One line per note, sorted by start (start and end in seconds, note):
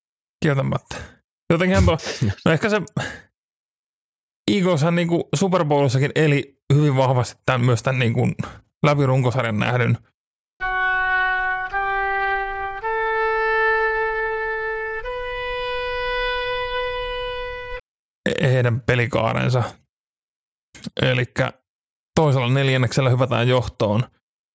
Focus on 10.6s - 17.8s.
10.60 11.70 F#4
11.71 12.82 G4
12.82 15.03 A4
15.03 17.80 B4